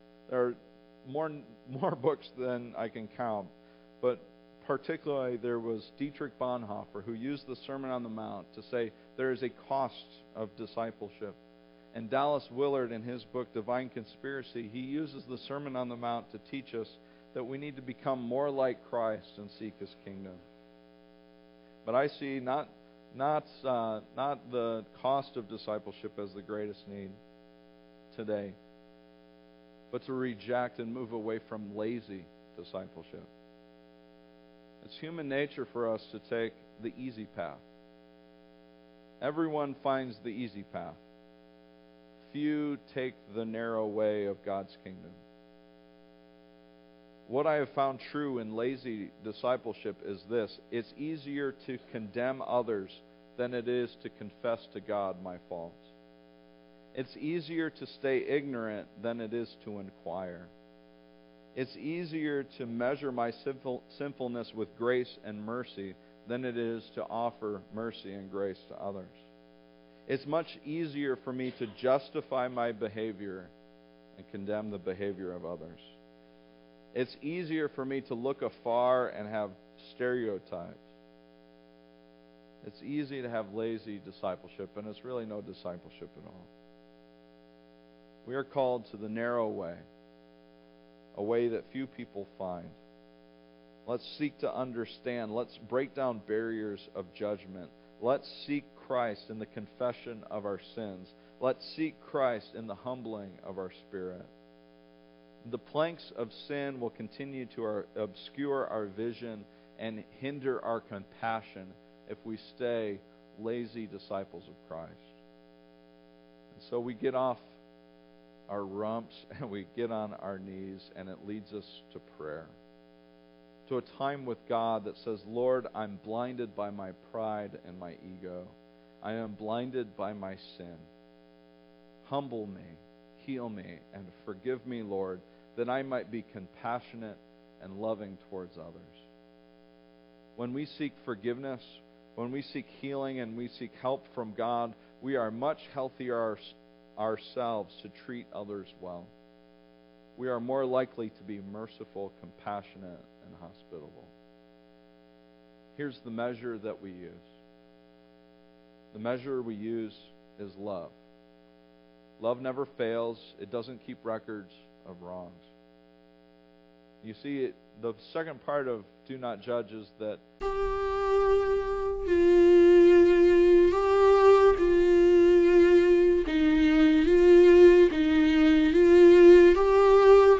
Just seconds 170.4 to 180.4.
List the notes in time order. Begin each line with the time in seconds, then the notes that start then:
170.41 G4
172.07 F4
173.71 G4
174.58 F4
176.26 D#4
177.06 F4
177.91 D#4
178.73 F4
179.55 G4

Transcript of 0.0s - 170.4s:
There are more more books than I can count, but particularly there was Dietrich Bonhoeffer who used the Sermon on the Mount to say there is a cost of discipleship. And Dallas Willard, in his book Divine Conspiracy, he uses the Sermon on the Mount to teach us that we need to become more like Christ and seek His kingdom. But I see not not uh, not the cost of discipleship as the greatest need today, but to reject and move away from lazy discipleship. It's human nature for us to take the easy path. Everyone finds the easy path. Few take the narrow way of God's kingdom. What I have found true in lazy discipleship is this it's easier to condemn others than it is to confess to God my faults. It's easier to stay ignorant than it is to inquire. It's easier to measure my sinful, sinfulness with grace and mercy than it is to offer mercy and grace to others. It's much easier for me to justify my behavior and condemn the behavior of others. It's easier for me to look afar and have stereotypes. It's easy to have lazy discipleship, and it's really no discipleship at all. We are called to the narrow way, a way that few people find. Let's seek to understand. Let's break down barriers of judgment. Let's seek Christ in the confession of our sins. Let's seek Christ in the humbling of our spirit. The planks of sin will continue to our, obscure our vision and hinder our compassion if we stay lazy disciples of Christ. And so we get off our rumps and we get on our knees, and it leads us to prayer. To a time with God that says, Lord, I'm blinded by my pride and my ego. I am blinded by my sin. Humble me, heal me, and forgive me, Lord, that I might be compassionate and loving towards others. When we seek forgiveness, when we seek healing and we seek help from God, we are much healthier ourselves to treat others well. We are more likely to be merciful, compassionate, and hospitable. Here's the measure that we use the measure we use is love. Love never fails, it doesn't keep records of wrongs. You see, the second part of do not judge is that